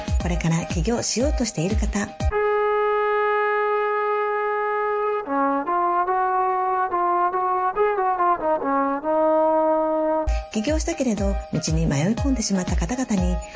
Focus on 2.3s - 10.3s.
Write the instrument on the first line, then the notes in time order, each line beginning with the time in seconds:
trombone
2.31 G#4
5.25 C#4
5.66 F4
6.06 F#4
6.91 F4
7.32 F#4
7.76 G#4
7.97 F#4
8.18 F4
8.39 D#4
8.61 C#4
9.02 D#4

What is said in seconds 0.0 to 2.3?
これから起業しようとしている方